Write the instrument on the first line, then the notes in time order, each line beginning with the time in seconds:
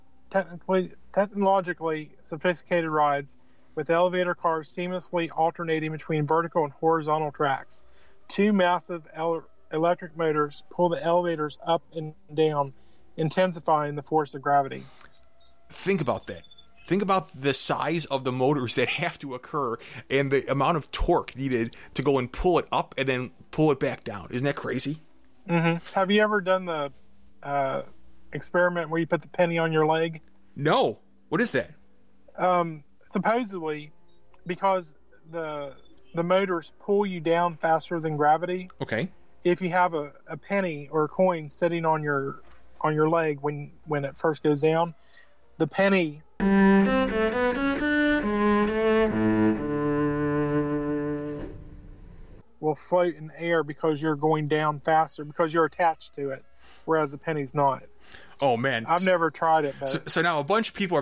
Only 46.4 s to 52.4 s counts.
cello
46.40 G3
46.85 C4
47.10 A3
47.32 B3
47.55 C#4
47.79 D4
48.22 G#3
48.67 A3
49.10 A2
49.57 D3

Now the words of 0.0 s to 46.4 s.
technically, technologically sophisticated rides, with elevator cars seamlessly alternating between vertical and horizontal tracks. Two massive ele- electric motors pull the elevators up and down, intensifying the force of gravity. think about that. Think about the size of the motors that have to occur and the amount of torque needed to go and pull it up and then pull it back down. Isn't that crazy? Have you ever done the uh, experiment where you put the penny on your leg? No. What is that? Um, supposedly, because the the motors pull you down faster than gravity. Okay. If you have a, a penny or a coin sitting on your on your leg when when it first goes down, the penny